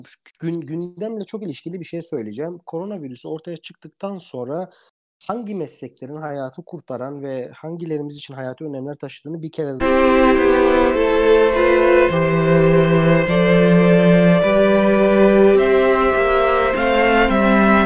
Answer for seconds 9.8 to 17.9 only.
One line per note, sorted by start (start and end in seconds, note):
9.80 10.37 C4
9.80 11.51 E4
9.80 10.94 G4
9.80 13.27 C5
10.37 10.93 B3
10.93 12.09 A3
10.93 11.52 A4
11.54 12.11 F4
11.54 12.09 B4
12.09 13.25 E3
12.09 13.26 G4
12.09 14.40 C5
13.27 14.42 F3
13.27 14.43 A4
13.27 15.58 D5
14.42 15.54 G3
14.42 16.72 G4
14.42 15.57 B4
15.54 16.11 C4
15.54 17.86 C5
15.54 16.74 E5
16.15 16.73 A#3
16.72 17.29 A3
16.72 17.86 C4
16.72 17.30 F5
17.29 17.86 G3
17.29 17.86 E5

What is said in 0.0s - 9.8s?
gün gündemle çok ilişkili bir şey söyleyeceğim. Koronavirüsü ortaya çıktıktan sonra hangi mesleklerin hayatı kurtaran ve hangilerimiz için hayati önemler taşıdığını bir kere